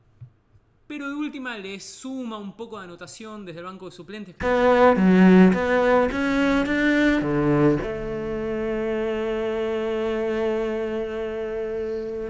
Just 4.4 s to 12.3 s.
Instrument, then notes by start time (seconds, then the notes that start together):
cello
4.42 B3
4.96 F#3
5.53 B3
6.11 C#4
6.65 D4
7.21 D3
7.82 A3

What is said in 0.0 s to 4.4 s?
Pero de última les suma un poco de anotación desde el banco de suplentes, que